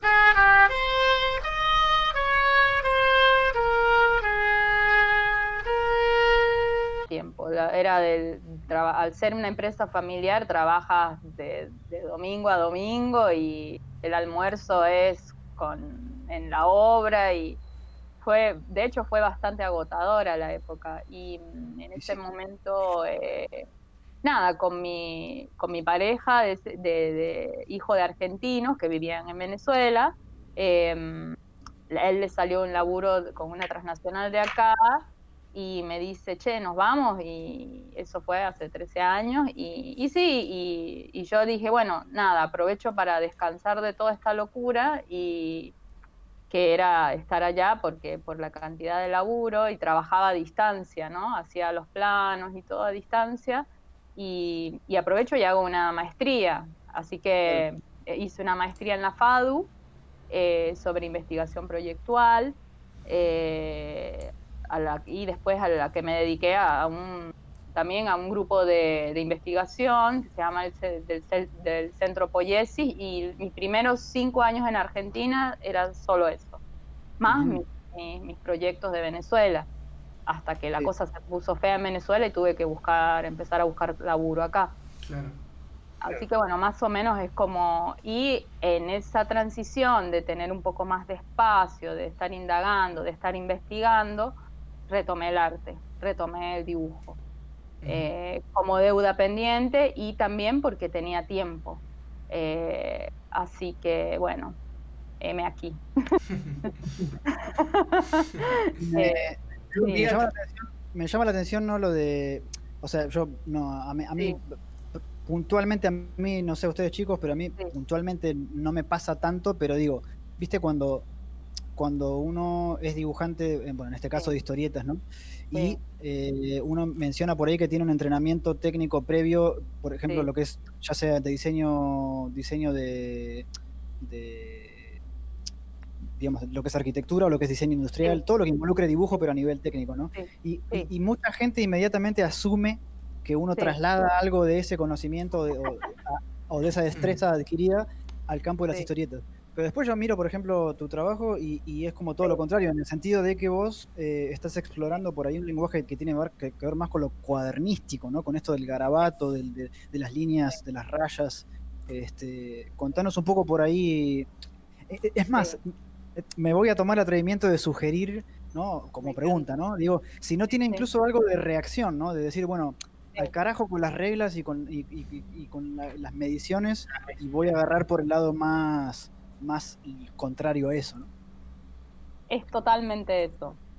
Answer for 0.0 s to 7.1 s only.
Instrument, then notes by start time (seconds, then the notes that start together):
oboe
0.02 G#4
0.35 G4
0.69 C5
1.43 D#5
2.14 C#5
2.83 C5
3.54 A#4
4.22 G#4
5.65 A#4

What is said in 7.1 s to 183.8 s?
tiempo. Era del, al ser una empresa familiar trabajas de, domingo a domingo y el almuerzo es con, en la obra y fue, de hecho fue bastante agotadora la época y mm, en ese momento eh, nada, con mi, con mi pareja de, hijo de argentinos que vivían en Venezuela. Em, él le salió un laburo con una transnacional de acá y me dice, che, nos vamos, y eso fue hace 13 años, y, sí, y, yo dije, bueno, nada, aprovecho para descansar de toda esta locura y que era estar allá porque por la cantidad de laburo y trabajaba a distancia, ¿no? Hacía los planos y todo a distancia, y, aprovecho y hago una maestría. Así que eh, hice una maestría en la FADU eh, sobre investigación proyectual eh, y después a la que me dediqué a, un, también a un grupo de, investigación que se llama el, del, Centro Poiesis y mis primeros cinco años en Argentina eran solo eso, más mis proyectos de Venezuela hasta que la cosa se puso fea en Venezuela y tuve que buscar, empezar a buscar laburo acá. Claro. Así que bueno, más o menos es como, y en esa transición de tener un poco más de espacio, de estar indagando, de estar investigando, retomé el arte, retomé el dibujo, eh, como deuda pendiente y también porque tenía tiempo. Eh, así que bueno, M aquí. eh, me, llama la atención, no lo de. O sea, yo, no, a mí, puntualmente, a mí, no sé ustedes chicos, pero a mí puntualmente no me pasa tanto, pero digo, viste cuando cuando uno es dibujante, bueno, en este caso de historietas, ¿no? Y eh, uno menciona por ahí que tiene un entrenamiento técnico previo, por ejemplo, lo que es, ya sea de diseño, diseño de digamos, lo que es arquitectura o lo que es diseño industrial, todo lo que involucre dibujo, pero a nivel técnico, ¿no? y, mucha gente inmediatamente asume que uno traslada algo de ese conocimiento o, de esa destreza adquirida al campo de las historietas. Pero después yo miro, por ejemplo, tu trabajo y, es como todo lo contrario, en el sentido de que vos eh, estás explorando por ahí un lenguaje que tiene que, ver más con lo cuadernístico, ¿no? Con esto del garabato, de, las líneas, de las rayas. Este, contanos un poco por ahí. E, e, es más, me voy a tomar el atrevimiento de sugerir, ¿no? Como pregunta, ¿no? Digo, si no tiene incluso algo de reacción, ¿no? De decir, bueno, al carajo con las reglas y con, y, con las mediciones y voy a agarrar por el lado más, más contrario a eso, ¿no? Es totalmente eso.